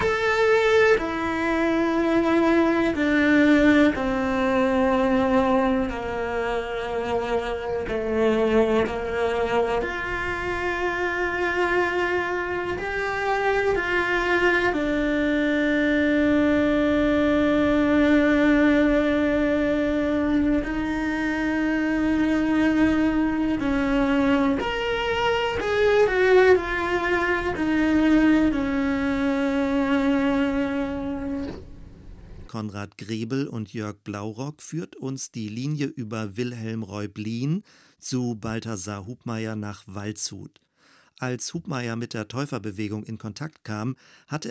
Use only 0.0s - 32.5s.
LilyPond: \new Staff \with { instrumentName = "cello" } { \time 4/4 \tempo 4 = 61 a'4 e'2 d'4 | c'2 ais2 | a4 ais4 f'2~ | f'4 g'4 f'4 d'4~ |
d'1~ | d'4 dis'2. | cis'4 ais'4 gis'8 fis'8 f'4 | dis'4 cis'2. | }